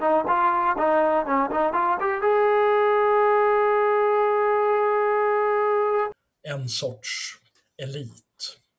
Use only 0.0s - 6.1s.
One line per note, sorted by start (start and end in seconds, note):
0.00 0.24 D#4
0.27 0.76 F4
0.77 1.25 D#4
1.25 1.50 C#4
1.51 1.73 D#4
1.73 1.97 F4
2.00 2.21 G4
2.21 6.11 G#4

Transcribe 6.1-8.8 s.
en sorts elit.